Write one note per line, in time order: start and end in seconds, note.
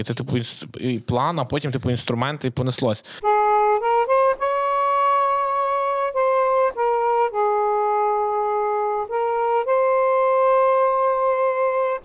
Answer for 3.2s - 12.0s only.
3.22 3.80 G#4
3.80 4.06 A#4
4.06 4.35 C5
4.38 6.13 C#5
6.13 6.72 C5
6.75 7.30 A#4
7.30 9.06 G#4
9.08 9.65 A#4
9.65 12.00 C5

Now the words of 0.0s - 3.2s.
Це типу план, а потім типу інструменти і понеслось.